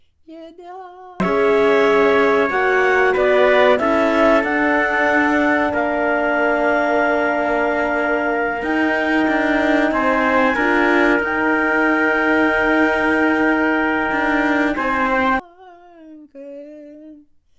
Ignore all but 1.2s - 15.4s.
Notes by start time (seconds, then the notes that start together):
1.20 C#4 G#4 C#5 E5
2.50 A#3 F#4 F#5
3.12 B3 B4 D5
3.77 C#4 E4 A4 E5
4.43 D4 F#5
5.72 A#3 A#4 F5
8.62 D#4 G5
9.27 D4
9.91 C4 C5 G#5
10.55 D4 F4 A#4
11.19 D#4 G5
14.11 D4
14.75 C4 C5 G#5
15.10 G5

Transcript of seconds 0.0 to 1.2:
je